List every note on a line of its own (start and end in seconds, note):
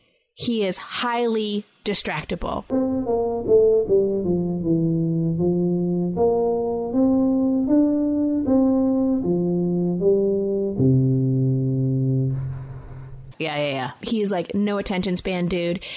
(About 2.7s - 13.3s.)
2.70 3.06 C4
3.06 3.44 A#3
3.47 3.85 A3
3.87 4.24 G3
4.24 4.62 F3
4.62 5.38 E3
5.38 6.15 F3
6.15 6.92 A#3
6.92 7.67 C4
7.67 8.44 D4
8.46 9.22 C4
9.23 9.99 F3
9.99 10.76 G3
10.78 12.32 C3